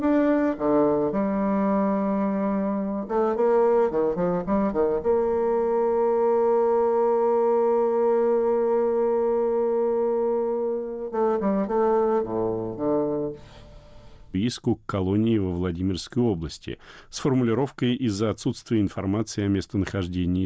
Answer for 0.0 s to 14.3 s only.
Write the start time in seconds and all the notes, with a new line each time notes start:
0.00 D4
0.58 D3
1.11 G3
3.08 A3
3.36 A#3
3.90 D#3
4.15 F3
4.46 G3
4.72 D#3
5.03 A#3
11.11 A3
11.40 G3
11.67 A3
12.22 A2
12.76 D3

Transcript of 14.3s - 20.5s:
иску к колонии во Владимирской области с формулировкой из-за отсутствия информации о местонахождении